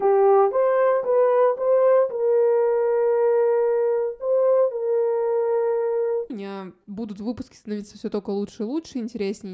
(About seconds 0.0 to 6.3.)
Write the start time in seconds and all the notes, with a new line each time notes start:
0.00 G4
0.51 C5
1.04 B4
1.57 C5
2.09 A#4
4.20 C5
4.71 A#4